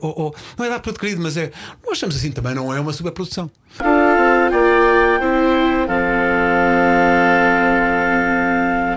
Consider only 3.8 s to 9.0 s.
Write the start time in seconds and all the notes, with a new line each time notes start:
3.80 D4 F4 A4 F5
4.16 C4
4.49 A#3 D5 G5
5.20 C4 E4 C5
5.87 F3 C4 A4 F5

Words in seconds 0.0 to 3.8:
Ou, ou- não é dar por adquirido, mas é. Nós achamos assim também, não é uma superprodução.